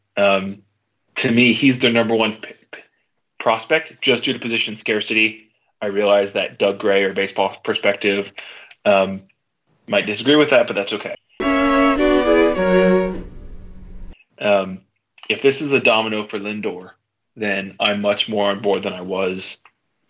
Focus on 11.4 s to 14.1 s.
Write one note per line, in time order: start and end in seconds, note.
11.40 11.99 A#3
11.40 11.95 C#4
11.40 11.98 C#5
11.40 11.97 E5
11.95 12.56 B3
11.95 12.24 D4
11.95 12.25 F#4
11.95 12.54 D5
12.24 12.53 E4
12.24 12.53 G#4
12.54 13.13 F#3
12.54 13.12 F#4
12.54 13.13 A#4
12.54 13.12 C#5